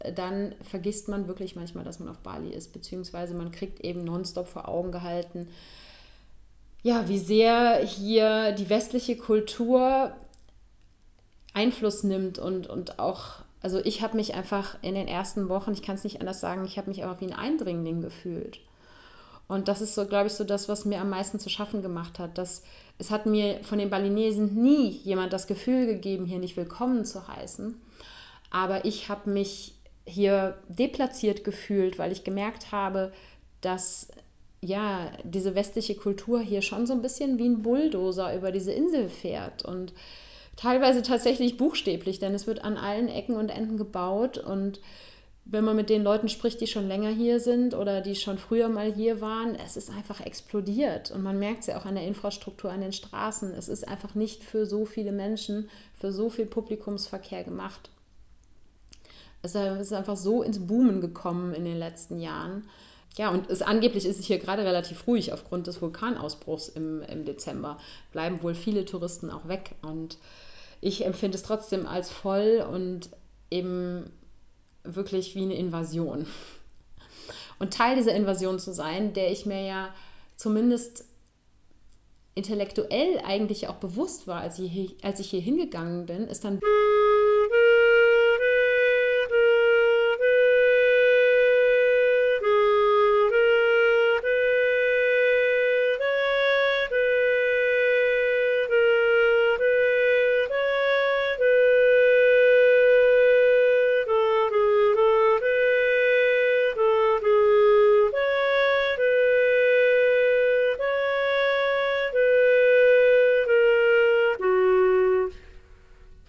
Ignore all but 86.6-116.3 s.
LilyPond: \new Staff \with { instrumentName = "clarinet" } { \time 4/4 \tempo 4 = 67 gis'4 ais'4 b'4 ais'4 | b'2~ b'8 gis'4 ais'8~ | ais'8 b'2 cis''4 b'8~ | b'4. ais'4 b'4 cis''8~ |
cis''8 b'2. a'8 | gis'8 a'8 b'4. a'8 gis'4 | cis''4 b'2 cis''4~ | cis''8 b'4. ais'4 fis'4 | }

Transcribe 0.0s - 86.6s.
dann vergisst man wirklich manchmal, dass man auf Bali ist, beziehungsweise man kriegt eben nonstop vor Augen gehalten, ja, wie sehr hier die westliche Kultur Einfluss nimmt und, und auch, also ich habe mich einfach in den ersten Wochen, ich kann es nicht anders sagen, ich habe mich einfach wie ein Eindringling gefühlt. Und das ist so, glaube ich, so das, was mir am meisten zu schaffen gemacht hat. Dass es hat mir von den Balinesen nie jemand das Gefühl gegeben, hier nicht willkommen zu heißen. Aber ich habe mich hier deplatziert gefühlt, weil ich gemerkt habe, dass ja diese westliche Kultur hier schon so ein bisschen wie ein Bulldozer über diese Insel fährt und teilweise tatsächlich buchstäblich, denn es wird an allen Ecken und Enden gebaut und wenn man mit den Leuten spricht, die schon länger hier sind oder die schon früher mal hier waren, es ist einfach explodiert. Und man merkt es ja auch an der Infrastruktur, an den Straßen. Es ist einfach nicht für so viele Menschen, für so viel Publikumsverkehr gemacht. Es ist einfach so ins Boomen gekommen in den letzten Jahren. Ja, und es, angeblich ist es hier gerade relativ ruhig aufgrund des Vulkanausbruchs im, im Dezember. Bleiben wohl viele Touristen auch weg. Und ich empfinde es trotzdem als voll und eben wirklich wie eine Invasion. Und Teil dieser Invasion zu sein, der ich mir ja zumindest intellektuell eigentlich auch bewusst war, als ich, hier, als ich hier hingegangen bin, ist dann